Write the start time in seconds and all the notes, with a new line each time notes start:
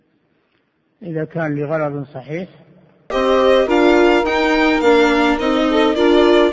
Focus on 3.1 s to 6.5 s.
3.10 C4 G4 C5 D#5
3.65 D4 F4 A#4 F5
4.23 D#4 G5
4.80 A#3 D4 F5
5.39 C4 D#4 D#5
5.70 A4
5.94 D4 F4 A#4 D5